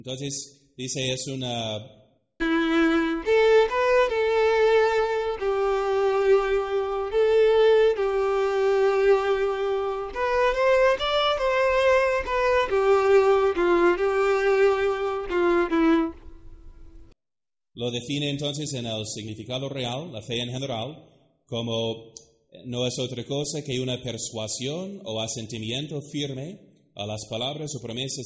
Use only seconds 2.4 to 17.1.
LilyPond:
\new Staff \with { instrumentName = "violin" } { \time 4/4 \tempo 4 = 140 e'2 a'4 b'4 | a'2. g'4~ | g'2. a'4~ | a'4 g'2.~ |
g'2 b'4 c''4 | d''4 c''2 b'4 | g'2 f'4 g'4~ | g'2 f'4 e'4 | }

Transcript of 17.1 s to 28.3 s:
lo define entonces en el significado real, la fe en general, como no es otra cosa que una persuasión o asentimiento firme a las palabras o promesas